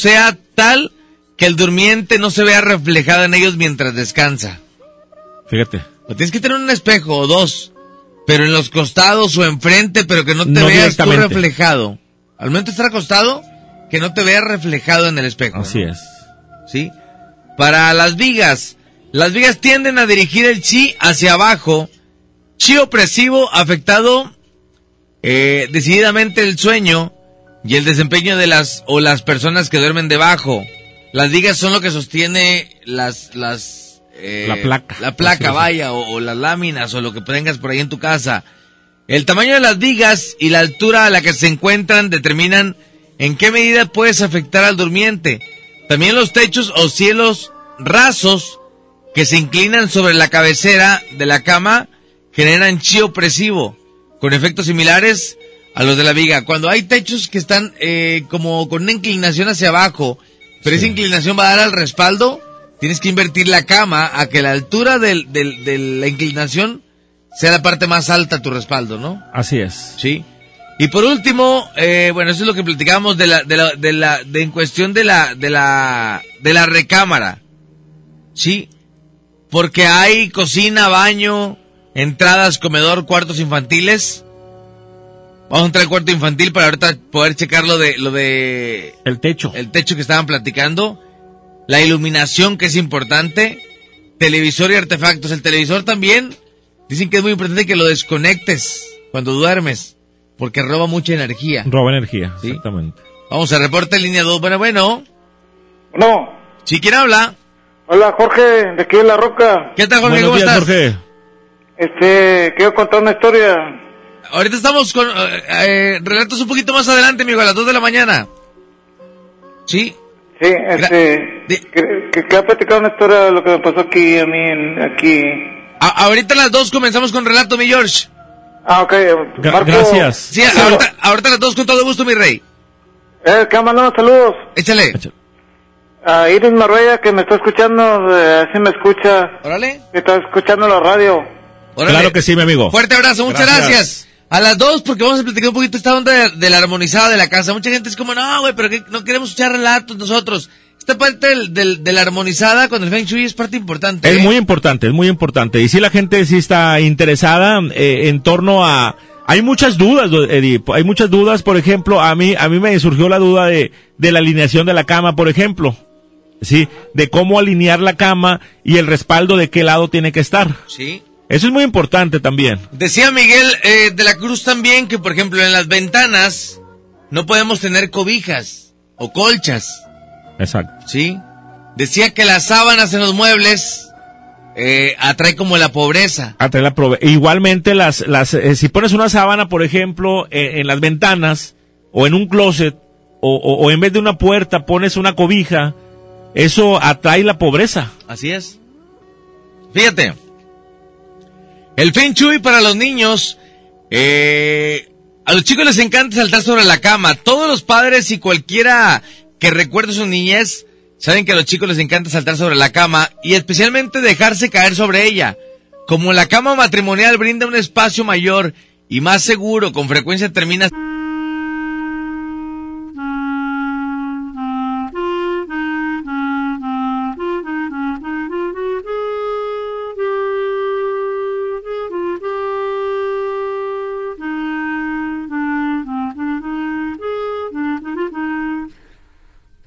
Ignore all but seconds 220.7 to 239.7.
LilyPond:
\new Staff \with { instrumentName = "clarinet" } { \time 4/4 \tempo 4 = 107 dis'1 | cis'2~ cis'8 c'4 f'8~ | f'8 dis'4 cis'4 c'4 f'8 | dis'8 cis'8 dis'8 f'8 fis'8 gis'4.~ |
gis'8 g'2. gis'8 | f'8 g'2.~ g'8 | dis'2 d'4 c'8 d'8 | dis'4 gis'4 d'8 dis'16 f'16 dis'4 | }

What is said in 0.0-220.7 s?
sea tal que el durmiente no se vea reflejado en ellos mientras descansa. Fíjate. O tienes que tener un espejo o dos, pero en los costados o enfrente, pero que no te No veas tú reflejado. Al momento de estar acostado, que no te veas reflejado en el espejo. Así ¿no? es. ¿Sí? Para las vigas, las vigas tienden a dirigir el chi hacia abajo. Chi opresivo afectado eh, decididamente el sueño y el desempeño de las o las personas que duermen debajo. Las vigas son lo que sostiene las las eh, La placa. la placa vaya o, o las láminas o lo que tengas por ahí en tu casa. El tamaño de las vigas y la altura a la que se encuentran determinan en qué medida puedes afectar al durmiente. También los techos o cielos rasos que se inclinan sobre la cabecera de la cama generan chi opresivo, con efectos similares a los de la viga. Cuando hay techos que están eh, como con una inclinación hacia abajo, pero esa inclinación va a dar al respaldo, tienes que invertir la cama a que la altura del- del- de la inclinación sea la parte más alta tu respaldo, ¿no? Así es. Sí. Y por último, eh, bueno, eso es lo que platicábamos de la, de la, de la, de en cuestión de la, de la, de la recámara. Sí. Porque hay cocina, baño, entradas, comedor, cuartos infantiles. Vamos a entrar al cuarto infantil para ahorita poder checar lo de, lo de El techo. el techo que estaban platicando. La iluminación que es importante. Televisor y artefactos. El televisor también. Dicen que es muy importante que lo desconectes cuando duermes. Porque roba mucha energía. Roba energía, Sí. exactamente. Vamos a reporte línea 2. Bueno, bueno. No. ¿Sí quién habla? Hola, Jorge, de aquí de La Roca. ¿Qué tal, Jorge? Buenos ¿Cómo días, estás? Jorge. Este, quiero contar una historia. Ahorita estamos con eh, eh, relatos un poquito más adelante, amigo, a las 2 de la mañana. ¿Sí? Sí, este, que, que, que ha platicado una historia de lo que me pasó aquí a mí, en- aquí. A- ahorita a las 2 comenzamos con relato, mi George. Ah, ok. Marco, Sí, ahorita, ahorita a las 2 con todo gusto, mi rey. Eh, que mandamos saludos. Échale. A Iris Marbella, que me está escuchando, eh, así me escucha. Órale. Que está escuchando la radio. Órale. Claro que sí, mi amigo. Fuerte abrazo, muchas gracias. A las 2 porque vamos a platicar un poquito esta onda de, de la armonizada de la casa. Mucha gente es como, no, güey, pero que no queremos escuchar relatos nosotros. Esta parte del, del- de la armonizada con el Feng Shui es parte importante. Es ¿eh? muy importante, es muy importante. Y si la gente sí está interesada eh, en torno a... Hay muchas dudas, Eddie. Hay muchas dudas, por ejemplo, a mí, a mí me surgió la duda de, de la alineación de la cama, por ejemplo. Sí, de cómo alinear la cama y el respaldo de qué lado tiene que estar. Sí. Eso es muy importante también. Decía Miguel eh, de la Cruz también que, por ejemplo, en las ventanas no podemos tener cobijas o colchas. Exacto. ¿Sí? Decía que las sábanas en los muebles eh, atrae como la pobreza. Atrae la prove- Igualmente, las, las, eh, si pones una sábana, por ejemplo, eh, en las ventanas o en un closet o, o- o en vez de una puerta pones una cobija, eso atrae la pobreza. Así es. Fíjate. El Feng Shui para los niños. eh, a los chicos les encanta saltar sobre la cama. Todos los padres y cualquiera que recuerde su niñez saben que a los chicos les encanta saltar sobre la cama y especialmente dejarse caer sobre ella. Como la cama matrimonial brinda un espacio mayor y más seguro, con frecuencia termina